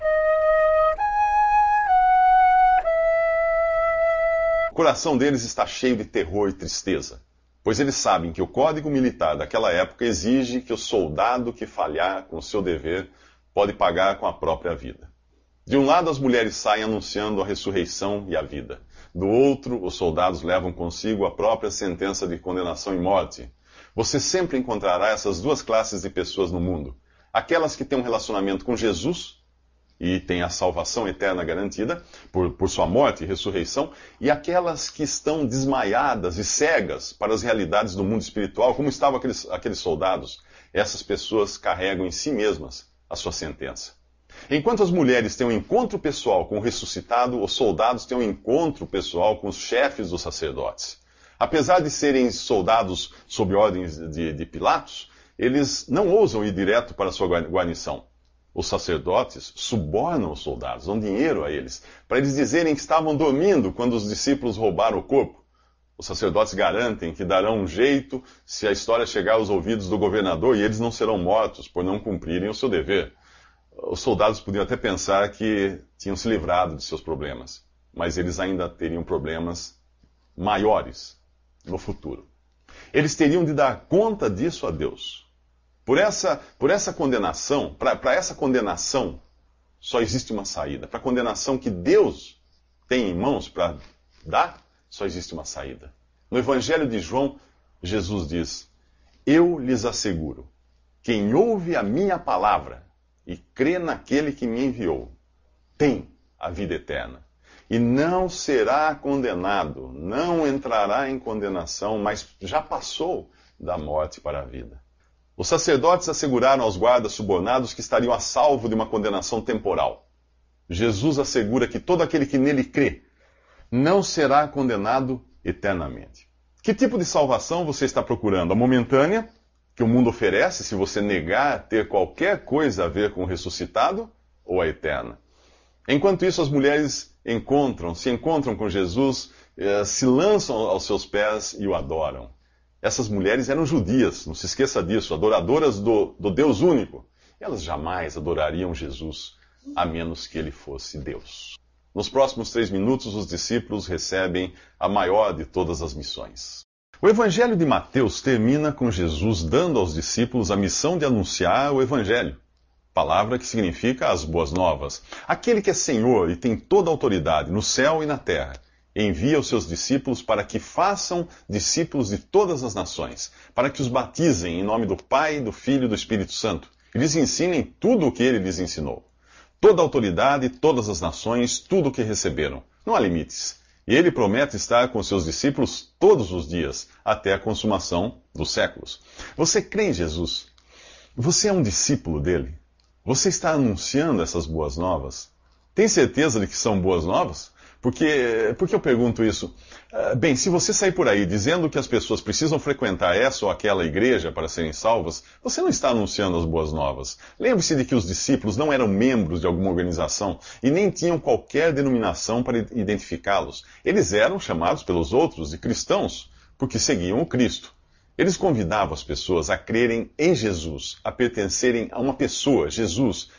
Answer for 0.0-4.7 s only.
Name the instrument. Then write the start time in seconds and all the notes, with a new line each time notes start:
flute
0.00 D#5
0.98 G#5
1.87 F#5
2.83 E5